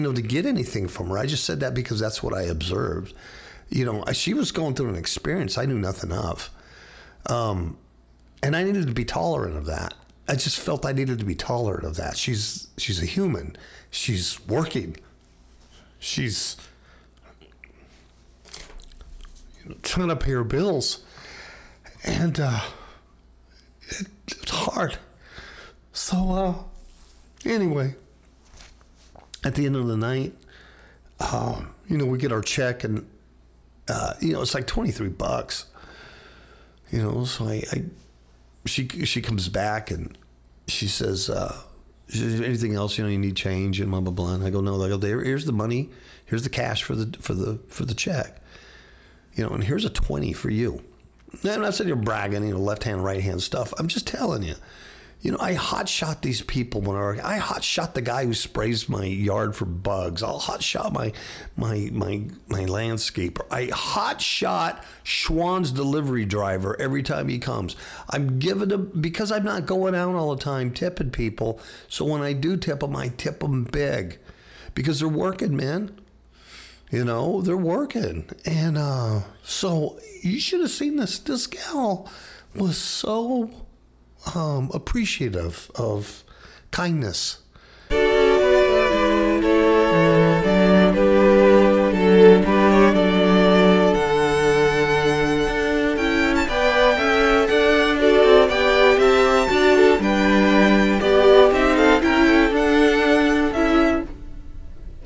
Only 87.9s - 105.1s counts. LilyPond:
<<
  \new Staff \with { instrumentName = "violin" } { \time 4/4 \tempo 4 = 119 d''2. cis''4~ | cis''4 d''4 b'2 | a'4 b'8 cis''8 d''2 | fis''1 |
g''8. a''16 g''2 fis''4 | d''4 g''4 a''2 | g''2 d''4 e''8 f''8 | g''4 fis''2 e''4 | }
  \new Staff \with { instrumentName = "violin" } { \time 4/4 a'4 b'2 a'4~ | a'2 g'2 | a'4 g'4 a'2~ | a'1~ |
a'4 d''4 e''4 d''4 | a'4 d''4 e''4 d''8 a'8 | b'2 g'4. a'8 | ais'8 a'2.~ a'8 | }
  \new Staff \with { instrumentName = "viola" } { \time 4/4 fis'2 e'2~ | e'4 d'2.~ | d'1~ | d'1 |
e'4 b'4 a'2 | fis'4 g'2 fis'4 | d'2 g'4 dis'4 | e'4 d'2 e'4 | }
  \new Staff \with { instrumentName = "cello" } { \time 4/4 d'8 cis'8 b8 a8 gis4 a4 | e4 fis4 g2 | fis4 g4 fis2 | d2. d'4 |
cis'4 b4 cis'4 d'4~ | d'8 c'8 b4 c'4 d'4 | g2 b4 c'4 | cis'4 d'2 cis'4 | }
>>